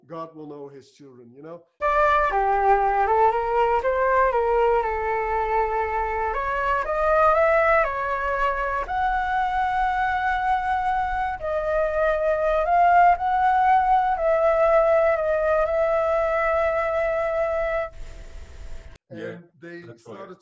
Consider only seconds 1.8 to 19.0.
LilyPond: \new Staff \with { instrumentName = "flute" } { \time 4/4 \tempo 4 = 119 d''4 g'4. a'8 ais'4 | c''4 ais'4 a'2~ | a'4 cis''4 dis''4 e''4 | cis''2 fis''2~ |
fis''2. dis''4~ | dis''4. f''4 fis''4.~ | fis''8 e''2 dis''4 e''8~ | e''1 | }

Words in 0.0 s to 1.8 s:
God will know his children, you know?